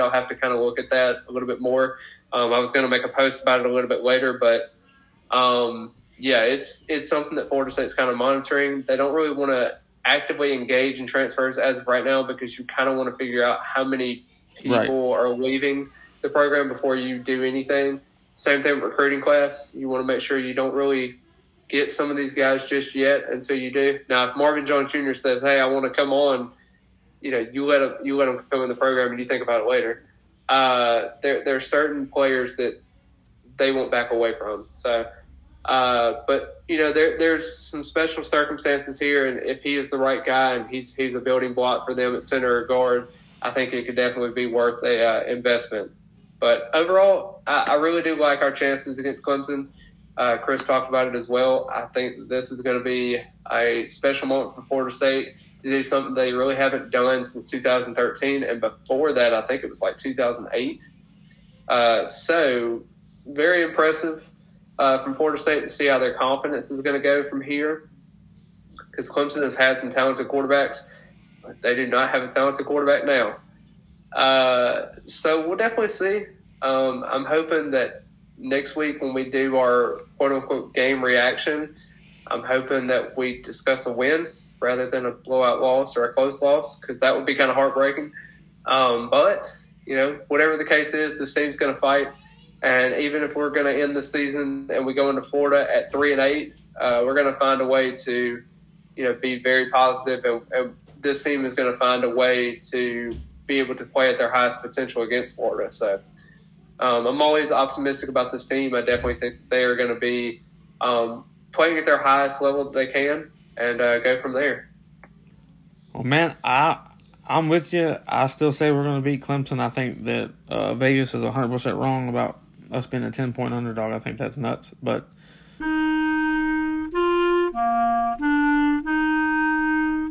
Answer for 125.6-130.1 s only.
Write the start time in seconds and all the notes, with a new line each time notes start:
125.60 D#4
126.91 F4
127.52 A#3
128.18 D4
128.83 D#4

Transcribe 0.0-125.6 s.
I'll have to kind of look at that a little bit more. Um, I was going to make a post about it a little bit later, but um, yeah, it's it's something that Florida State's kind of monitoring. They don't really want to actively engage in transfers as of right now because you kind of want to figure out how many people right. are leaving the program before you do anything. Same thing with recruiting class. You want to make sure you don't really get some of these guys just yet until you do. Now, if Marvin Jones Jr. says, "Hey, I want to come on," you know, you let him you let him come in the program and you think about it later. Uh, there there are certain players that they won't back away from. So, uh, but you know, there there's some special circumstances here, and if he is the right guy and he's he's a building block for them at center or guard, I think it could definitely be worth a uh, investment. But overall, I, I really do like our chances against Clemson. Uh, Chris talked about it as well. I think this is going to be a special moment for Florida State to do something they really haven't done since 2013, and before that, I think it was like 2008. Uh, so very impressive. Uh, from Florida State to see how their confidence is going to go from here. Because Clemson has had some talented quarterbacks, but they do not have a talented quarterback now. Uh, so we'll definitely see. Um, I'm hoping that next week when we do our quote unquote game reaction, I'm hoping that we discuss a win rather than a blowout loss or a close loss because that would be kind of heartbreaking. Um, but you know, whatever the case is, this team's going to fight. And even if we're going to end the season and we go into Florida at three and eight, uh, we're going to find a way to, you know, be very positive, and, and this team is going to find a way to be able to play at their highest potential against Florida. So um, I'm always optimistic about this team. I definitely think they are going to be um, playing at their highest level they can, and uh, go from there. Well, man, I I'm with you. I still say we're going to beat Clemson. I think that uh, Vegas is 100 percent wrong about us being a 10 point underdog. I think that's nuts. But